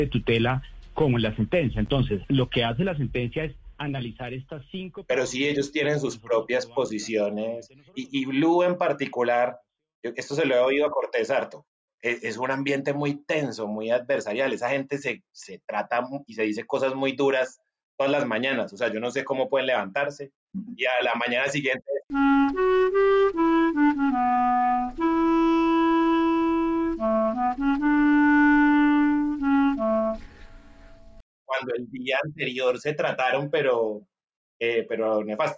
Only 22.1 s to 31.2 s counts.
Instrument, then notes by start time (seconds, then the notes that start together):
clarinet
22.10 C#4
22.53 F#4
22.90 G4
23.33 E4
23.72 D4
23.94 C#4
24.10 B3
24.98 E4
26.97 A3
27.33 B3
27.57 C#4
27.78 D4
29.38 C#4
29.75 A3